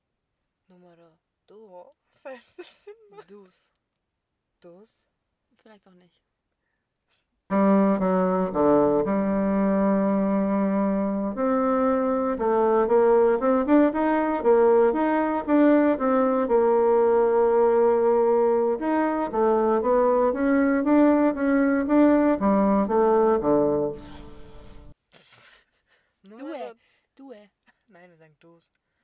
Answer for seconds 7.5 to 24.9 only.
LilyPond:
\new Staff \with { instrumentName = "bassoon" } { \time 4/4 \tempo 4 = 117 g4 fis4 d4 g4~ | g2.~ g8 c'8~ | c'4. a4 ais4 c'8 | d'8 dis'4 ais4 dis'4 d'8~ |
d'8 c'4 ais2~ ais8~ | ais2 dis'4 a4 | b4 cis'4 d'4 cis'4 | d'4 g4 a4 d4 | }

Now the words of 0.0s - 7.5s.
Numero dos. Was ist das denn? Dus. Dos. Vielleicht auch nicht.